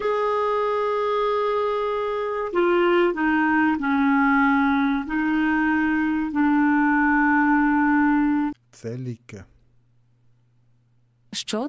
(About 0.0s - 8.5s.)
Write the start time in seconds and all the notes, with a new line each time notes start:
0.00 G#4
2.52 F4
3.13 D#4
3.78 C#4
5.06 D#4
6.31 D4